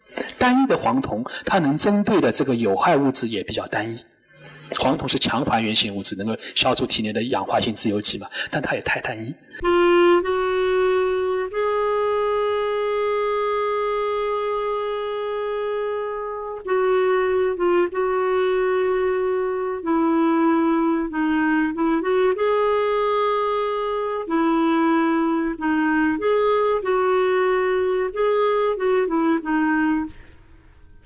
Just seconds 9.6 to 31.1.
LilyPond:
\new Staff \with { instrumentName = "clarinet" } { \time 4/4 \tempo 4 = 94 f'4 fis'2 gis'4~ | gis'1~ | gis'2. fis'4~ | fis'8 f'8 fis'2. |
e'2 dis'4 e'8 fis'8 | gis'2. e'4~ | e'4 dis'4 gis'4 fis'4~ | fis'4 gis'4 fis'8 e'8 dis'4 | }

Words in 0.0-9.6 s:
单一的黄酮它能针对的这个有害物质也比较单一。黄酮是强还原性物质，能够消除体内的氧化性自由基嘛？但它也太单一。